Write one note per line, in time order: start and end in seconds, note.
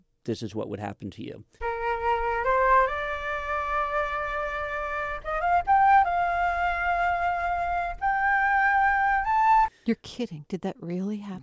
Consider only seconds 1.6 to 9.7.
1.61 2.44 A#4
2.44 2.86 C5
2.86 5.21 D5
5.23 5.40 D#5
5.40 5.62 F5
5.67 6.04 G5
6.04 7.96 F5
8.00 9.24 G5
9.24 9.66 A5